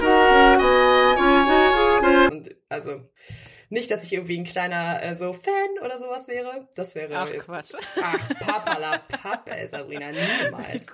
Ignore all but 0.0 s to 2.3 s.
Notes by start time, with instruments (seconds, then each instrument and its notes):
0.00 bassoon D#4, clarinet F#4, oboe A#4, flute F#5
0.30 bassoon C#4
0.58 bassoon B3, oboe D#5, flute G#5
1.15 bassoon C#4, clarinet F4, oboe C#5
1.45 bassoon D#4, clarinet F#4
1.71 bassoon F4, clarinet G#4
2.00 bassoon C#4, clarinet F4, oboe C5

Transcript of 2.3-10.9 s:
Und also nicht, dass ich irgendwie ein kleiner äh, so Fan oder sowas wäre. Das wäre ach, jetzt. Quatsch. Ach, Papala Papp, ey, Sabrina, niemals.